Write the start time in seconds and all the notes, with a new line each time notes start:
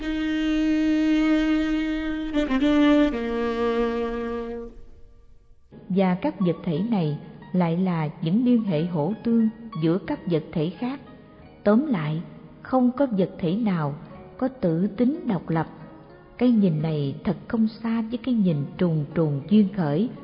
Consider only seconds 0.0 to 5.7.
0.00 D#4
2.33 D4
2.47 C4
2.60 D4
3.12 A#3